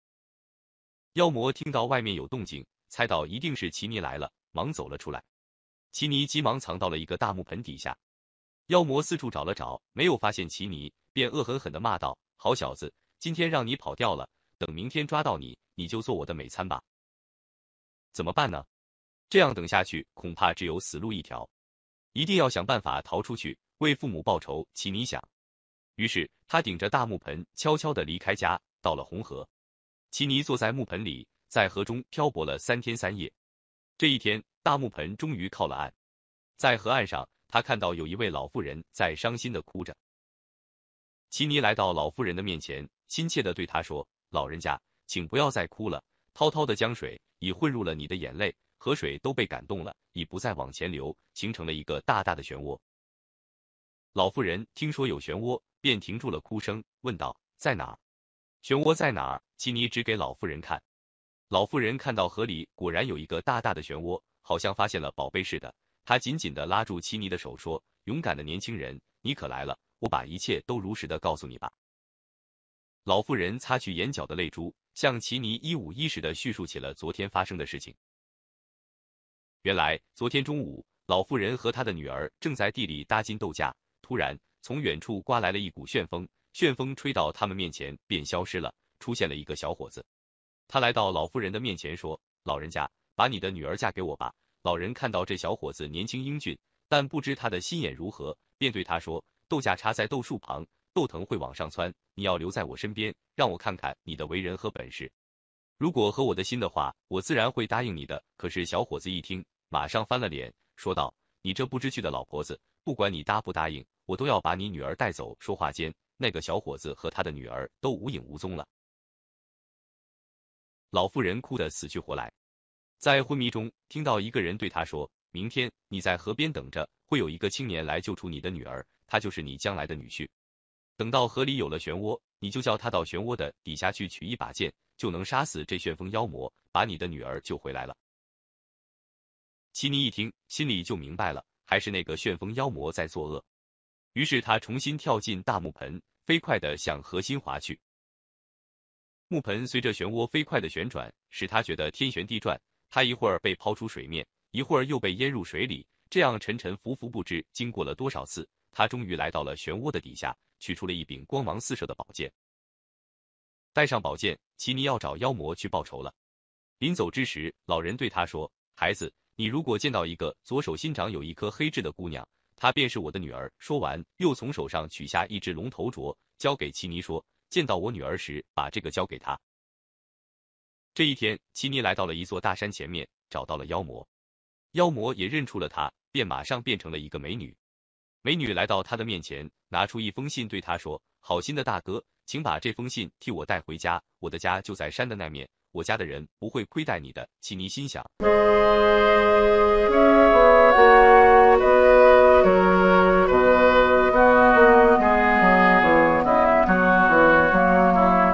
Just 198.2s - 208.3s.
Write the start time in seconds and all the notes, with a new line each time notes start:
198.20 G#3 G#4 C5 D#5
199.88 C#4 C#5 E5
200.32 B3
200.71 A#3 F#4 F#5
201.58 B3 B4 D#5
202.43 F#3 A#4 C#5
203.27 B2 B4 D#5
204.10 B3 F#4
204.54 A#3
204.99 G#3 G#4
205.40 F#3
205.81 E3 C#5
206.23 C#3 E4 D#5
206.45 E5
206.66 F#3 F#4 C#5
207.08 E3
207.50 F#3 A#3
207.94 E4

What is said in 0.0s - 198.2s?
妖魔听到外面有动静，猜到一定是奇尼来了，忙走了出来。奇尼急忙藏到了一个大木盆底下。妖魔四处找了找，没有发现奇尼，便恶狠狠地骂道：“好小子，今天让你跑掉了，等明天抓到你，你就做我的美餐吧。”怎么办呢？这样等下去，恐怕只有死路一条。一定要想办法逃出去，为父母报仇。奇尼想。于是他顶着大木盆，悄悄地离开家，到了红河。奇尼坐在木盆里，在河中漂泊了三天三夜。这一天，大木盆终于靠了岸。在河岸上，他看到有一位老妇人在伤心地哭着。奇尼来到老妇人的面前，亲切地对她说：“老人家，请不要再哭了。滔滔的江水已混入了你的眼泪，河水都被感动了，已不再往前流，形成了一个大大的漩涡。”老妇人听说有漩涡。便停住了哭声，问道：“在哪儿？漩涡在哪儿？”奇尼指给老妇人看。老妇人看到河里果然有一个大大的漩涡，好像发现了宝贝似的。她紧紧地拉住奇尼的手，说：“勇敢的年轻人，你可来了！我把一切都如实的告诉你吧。”老妇人擦去眼角的泪珠，向奇尼一五一十的叙述起了昨天发生的事情。原来昨天中午，老妇人和她的女儿正在地里搭金豆架，突然。从远处刮来了一股旋风，旋风吹到他们面前便消失了。出现了一个小伙子，他来到老妇人的面前说：“老人家，把你的女儿嫁给我吧。”老人看到这小伙子年轻英俊，但不知他的心眼如何，便对他说：“豆荚插在豆树旁，豆藤会往上窜。你要留在我身边，让我看看你的为人和本事。如果合我的心的话，我自然会答应你的。”可是小伙子一听，马上翻了脸，说道：“你这不知趣的老婆子，不管你答不答应。”我都要把你女儿带走。说话间，那个小伙子和他的女儿都无影无踪了。老妇人哭得死去活来，在昏迷中听到一个人对她说：“明天你在河边等着，会有一个青年来救出你的女儿，他就是你将来的女婿。等到河里有了漩涡，你就叫他到漩涡的底下去取一把剑，就能杀死这旋风妖魔，把你的女儿救回来了。”奇尼一听，心里就明白了，还是那个旋风妖魔在作恶。于是他重新跳进大木盆，飞快地向河心滑去。木盆随着漩涡飞快的旋转，使他觉得天旋地转。他一会儿被抛出水面，一会儿又被淹入水里，这样沉沉浮浮，不知经过了多少次。他终于来到了漩涡的底下，取出了一柄光芒四射的宝剑。带上宝剑，奇尼要找妖魔去报仇了。临走之时，老人对他说：“孩子，你如果见到一个左手心长有一颗黑痣的姑娘，”她便是我的女儿。说完，又从手上取下一只龙头镯，交给奇尼说：“见到我女儿时，把这个交给她。”这一天，奇尼来到了一座大山前面，找到了妖魔。妖魔也认出了他，便马上变成了一个美女。美女来到他的面前，拿出一封信，对他说：“好心的大哥，请把这封信替我带回家，我的家就在山的那面，我家的人不会亏待你的。”奇尼心想，